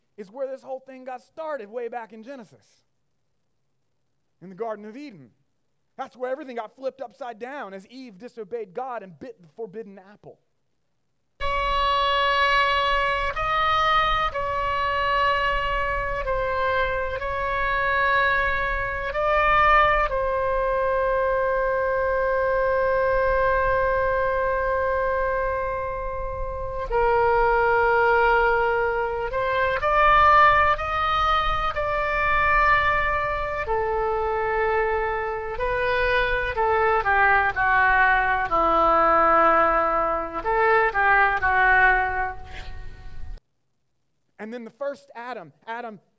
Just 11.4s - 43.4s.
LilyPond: \new Staff \with { instrumentName = "oboe" } { \time 4/4 \tempo 4 = 62 cis''2 dis''4 cis''4~ | cis''4 c''4 cis''2 | d''4 c''2.~ | c''1 |
ais'2~ ais'8 c''8 d''4 | dis''4 d''2 a'4~ | a'4 b'4 a'8 g'8 fis'4 | e'2 a'8 g'8 fis'4 | }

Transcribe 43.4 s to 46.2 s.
And then the first Adam, Adam